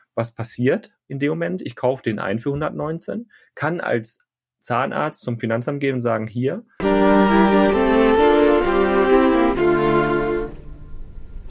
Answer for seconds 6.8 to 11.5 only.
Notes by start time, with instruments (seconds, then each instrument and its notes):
6.80 cello G3, viola D4, violin G4 A#4
7.28 viola E4
7.51 viola D4
7.72 cello A3, viola C4, violin A4
8.15 cello A#3, viola D4, violin F4
8.64 viola G3, cello C4, violin G4
9.10 viola C4, violin E4
9.32 viola A#3
9.54 cello D3, viola A3, violin F4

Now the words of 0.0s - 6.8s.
Was passiert in dem Moment? Ich kaufe den ein für 119, kann als Zahnarzt zum Finanzamt gehen und sagen, hier,